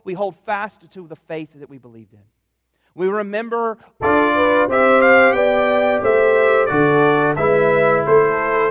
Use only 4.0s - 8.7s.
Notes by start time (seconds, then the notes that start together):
4.01 D4 F4 A4 D5
4.35 B4
4.68 C4 G4 C5 E5
5.01 F5
5.32 B3 D5 G5
6.02 A3 C5 E5
6.66 D3 F#4 A4 D5
7.36 G#3 E4 B4 E5
8.05 A3 A4 C5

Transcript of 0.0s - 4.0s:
We hold fast to the faith that we believed in. We remember